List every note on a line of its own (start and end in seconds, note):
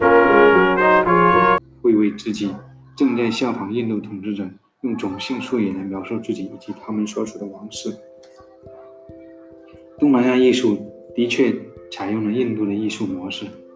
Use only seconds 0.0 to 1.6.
0.00 0.27 A#3
0.00 0.80 C#4
0.00 0.52 F4
0.00 0.76 A#4
0.27 0.52 G#3
0.52 1.05 F#3
0.52 1.07 F#4
0.76 1.05 D#4
0.76 1.03 C5
1.05 1.32 F3
1.05 1.58 F4
1.05 1.32 G#4
1.05 1.58 C#5
1.32 1.58 F#3
1.32 1.58 A#4